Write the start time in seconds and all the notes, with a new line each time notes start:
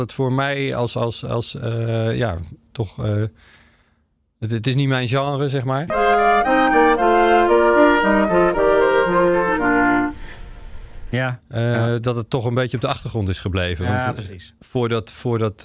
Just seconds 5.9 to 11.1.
5.90 G#3 G#4 C5 F5
6.17 D5
6.43 C4 D#4 D#5 G5
6.71 A#3 D5
6.96 A3 F4 C5 F5
7.48 A#3 A#4 D5
7.74 D4
7.99 G3 D#4 D#5
8.28 F3 F4 A4
8.52 D#3 G4 A#4 D5
8.80 C5
9.05 F3 F4
9.32 A4
9.47 D#4
9.55 A#2 D4 F4 A#4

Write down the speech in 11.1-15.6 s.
Ja, Eh, Ja. Dat het toch een beetje op de achtergrond is gebleven. ja Want, precies. voordat, voordat,